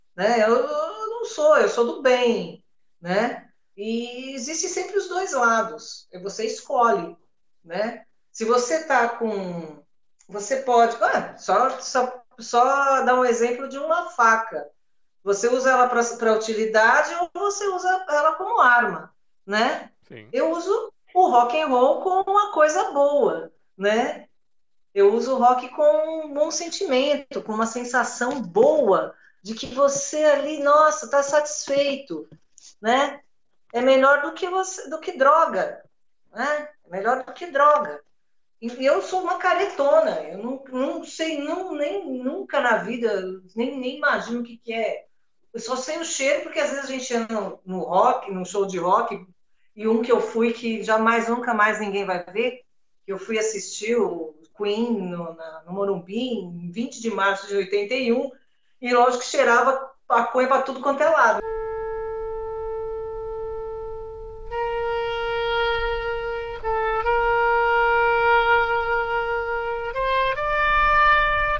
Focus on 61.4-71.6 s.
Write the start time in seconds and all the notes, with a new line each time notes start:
61.40 A4
64.50 A#4
66.62 A4
67.04 A#4
69.94 C5
70.35 D5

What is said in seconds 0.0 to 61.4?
Né? Eu, eu não sou, eu sou do bem, né? E existe sempre os dois lados. Você escolhe, né? Se você está com, você pode, ah, só, só só dar um exemplo de uma faca. Você usa ela para utilidade ou você usa ela como arma, né? Sim. Eu uso o rock and roll como uma coisa boa, né? Eu uso o rock com um bom sentimento, com uma sensação boa de que você ali, nossa, está satisfeito, né? É melhor do que você, do que droga, né? É melhor do que droga. E eu sou uma caretona, eu não, não sei, não, nem nunca na vida, nem, nem imagino o que, que é. Eu só sei o cheiro, porque às vezes a gente ia no, no rock, num show de rock, e um que eu fui que jamais, nunca mais ninguém vai ver, eu fui assistir o Queen no, na, no Morumbi em 20 de março de 81, e lógico que cheirava maconha para tudo quanto é lado.